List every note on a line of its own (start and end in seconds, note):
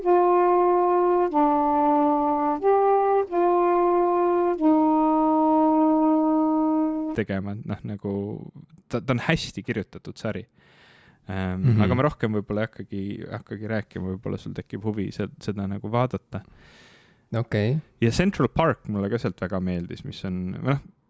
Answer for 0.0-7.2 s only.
0.00 1.29 F4
1.29 2.59 D4
2.59 3.24 G4
3.27 4.55 F4
4.55 7.15 D#4